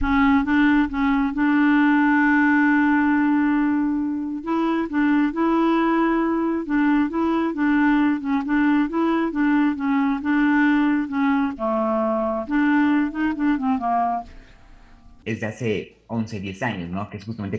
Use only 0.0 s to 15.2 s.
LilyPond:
\new Staff \with { instrumentName = "clarinet" } { \time 4/4 \tempo 4 = 135 cis'4 d'4 cis'4 d'4~ | d'1~ | d'2 e'4 d'4 | e'2. d'4 |
e'4 d'4. cis'8 d'4 | e'4 d'4 cis'4 d'4~ | d'4 cis'4 a2 | d'4. dis'8 d'8 c'8 ais4 | }